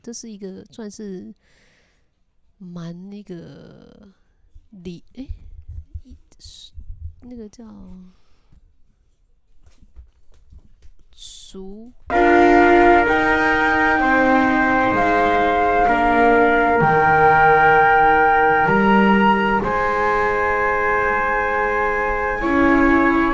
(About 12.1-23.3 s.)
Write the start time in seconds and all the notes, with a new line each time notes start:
12.10 D4 F4 A#4 F5
13.05 D#4 G5
13.98 C4 C5
14.92 G#3 F5
15.87 A#3 D4 A#4
16.79 D#3 D#4 G5
18.66 G3 A#5
19.62 G#3 C5 G#5
22.41 C#4 E4 C#5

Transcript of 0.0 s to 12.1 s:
这是一个算是蛮那个理诶，一是那个叫俗